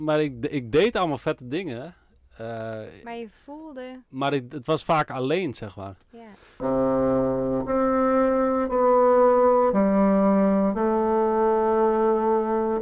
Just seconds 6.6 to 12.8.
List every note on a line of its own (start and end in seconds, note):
6.60 7.63 C3
7.65 8.68 C4
8.69 9.72 B3
9.72 10.74 G3
10.74 12.81 A3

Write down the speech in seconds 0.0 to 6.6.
maar ik, ik deed allemaal vette dingen, eh, maar je voelde... maar ik, het was vaak alleen, zeg maar. Ja.